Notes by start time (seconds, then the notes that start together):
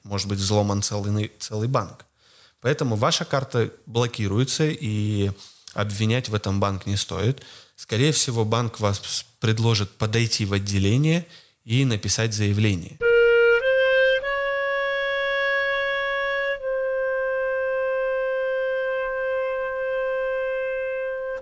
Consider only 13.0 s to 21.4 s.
13.01 A#4
13.60 C5
14.21 C#5
16.59 C5